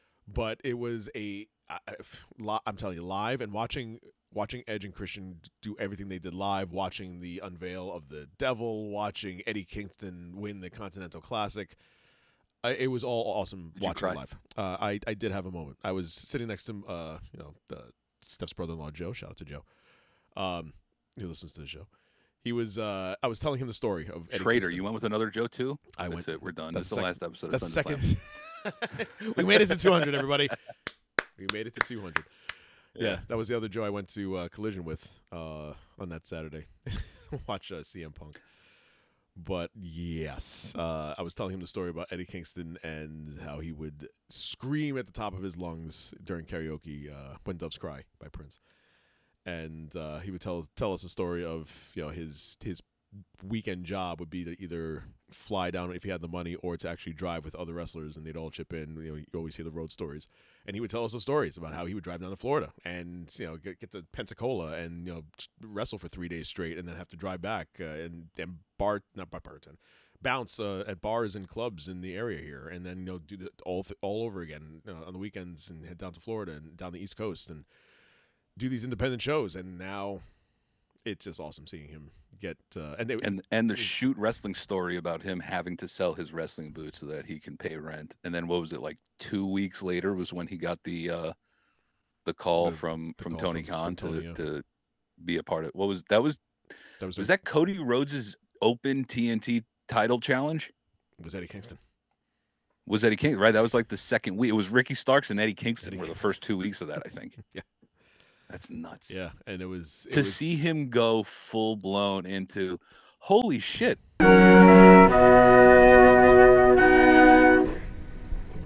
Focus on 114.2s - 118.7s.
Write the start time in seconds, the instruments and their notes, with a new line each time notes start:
114.20 cello F#3 C#4, flute A#4, trumpet F#5
114.66 trumpet E5
115.05 cello B2 B3, flute F#4, trumpet D#5
116.76 cello B3 D#4, trumpet F#5